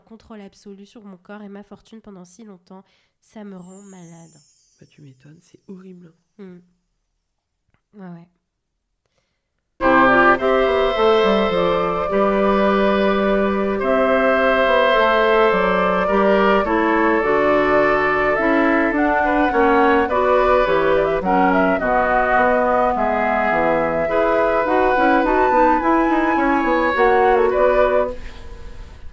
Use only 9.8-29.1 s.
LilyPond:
<<
  \new Staff \with { instrumentName = "flute" } { \time 4/4 \tempo 4 = 105 c''8 d''8 e''2 d''4~ | d''2. e''4~ | e''2 d''2 | cis''4 d''2 e''4 |
fis''2 d''4 cis''8 d''16 e''16 | fis''8 e''8 dis''2 e''4~ | e''2 fis''4 a''4 | gis''2 fis''8. a'16 d''4 | }
  \new Staff \with { instrumentName = "oboe" } { \time 4/4 g'4 c''2. | b'2. c''4~ | c''2. ais'4 | a'1~ |
a'8 b'8 cis''4 b'2 | ais'4 fis'2 gis'4~ | gis'4 b'2.~ | b'4 cis''2 b'4 | }
  \new Staff \with { instrumentName = "clarinet" } { \time 4/4 e'8 f'8 g'4 a'2 | g'1~ | g'4 a'2 g'4 | e'4 fis'2 e'4 |
d'4 cis'4 fis'4 g'4 | cis'4 b2.~ | b4 gis'4 fis'8 e'8 fis'8 dis'8 | e'2 fis'2 | }
  \new Staff \with { instrumentName = "bassoon" } { \time 4/4 c4 c'8 b8 a8 g8 f4 | g2. c'4~ | c'8 b8 a4 fis4 g4 | a4 d2 cis'4 |
d'4 ais4 b4 e4 | fis4 b,4 b4 gis4 | e4 e'4 dis'8 cis'8 dis'8 b8 | e'8 dis'8 cis'8 b8 ais4 b4 | }
>>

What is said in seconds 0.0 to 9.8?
contrôle absolu sur mon corps et ma fortune pendant si longtemps, ça me rend malade. Bah, tu m'étonnes, c'est horrible. Hmm. Ouais, ouais.